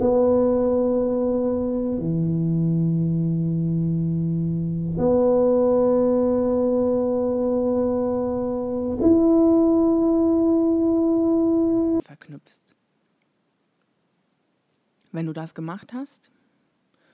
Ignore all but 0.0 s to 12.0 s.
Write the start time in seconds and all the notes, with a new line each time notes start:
0.00 B3
1.98 E3
4.97 B3
9.01 E4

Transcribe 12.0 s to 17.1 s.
verknüpfst. Wenn du das gemacht hast,